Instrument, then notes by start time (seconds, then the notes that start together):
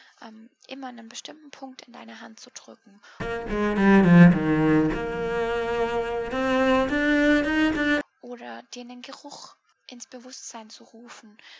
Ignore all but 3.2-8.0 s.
cello
3.20 A#3
3.49 G#3
3.76 G3
4.04 F3
4.33 D#3
4.93 A#3
6.31 C4
6.89 D4
7.44 D#4
7.75 D4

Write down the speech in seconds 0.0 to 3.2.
ähm, immer einen bestimmten Punkt in deine Hand zu drücken